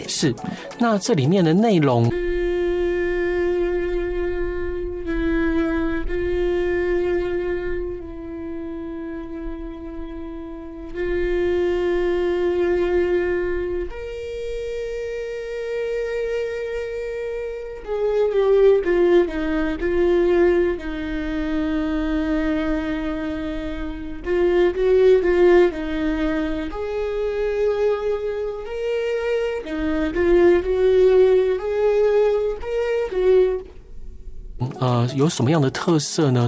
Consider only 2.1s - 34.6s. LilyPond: \new Staff \with { instrumentName = "viola" } { \time 4/4 \tempo 4 = 61 f'2. e'4 | f'2 e'2~ | e'4 f'2. | ais'1 |
gis'8 g'8 f'8 dis'8 f'4 dis'4~ | dis'2~ dis'8 f'8 fis'8 f'8 | dis'4 gis'2 ais'4 | dis'8 f'8 fis'4 gis'4 ais'8 fis'8 | }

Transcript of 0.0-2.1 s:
是。那这里面的内容。